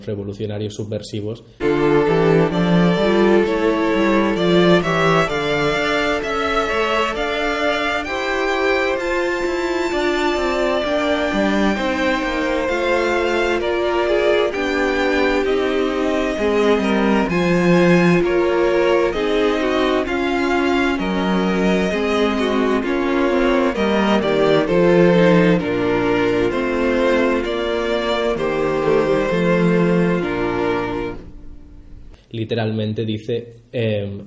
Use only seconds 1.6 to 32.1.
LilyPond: <<
  \new Staff \with { instrumentName = "violin" } { \time 4/4 \tempo 4 = 65 a'4 d''4 cis''4 d''8 e''8 | f''4 e''4 f''4 g''4 | a''2 g''2 | f''4 d''4 g''4 dis''4~ |
dis''4 gis''4 cis''4 dis''4 | f''4 dis''2 cis''4 | dis''8 d''8 c''4 ais'4 c''4 | d''4 c''2 ais'4 | }
  \new Staff \with { instrumentName = "violin" } { \time 4/4 f'8 g'8 a'2~ a'8 cis''8 | d''4 e''8 cis''8 d''4 c''4~ | c''4 d''2 c''4~ | c''4 ais'8 gis'8 g'2 |
gis'8 ais'8 c''4 ais'4 gis'8 fis'8 | f'4 ais'4 gis'8 fis'8 f'4 | ais'8 g'8 a'4 f'2~ | f'4 g'4 f'2 | }
  \new Staff \with { instrumentName = "viola" } { \time 4/4 d'4. f'8 e'4 f'8 g'8 | a'2. g'4 | f'2 d'4 dis'4 | f'2 d'4 dis'4 |
c'4 f'2 dis'4 | cis'2 c'4 cis'8 c'8 | ais4 f'8 dis'8 d'4 c'4 | ais4. a16 g16 a4 d'4 | }
  \new Staff \with { instrumentName = "cello" } { \time 4/4 d8 e8 f8 g8 a8 g8 f8 e8 | d8 d'8 cis'8 a8 d'4 e'4 | f'8 e'8 d'8 c'8 ais8 g8 c'8 ais8 | a4 ais4 b4 c'4 |
gis8 g8 f4 ais4 c'4 | cis'4 fis4 gis4 ais4 | g8 dis8 f4 ais,4 a4 | ais4 dis4 f4 ais,4 | }
>>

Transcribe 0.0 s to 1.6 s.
revolucionarios subversivos,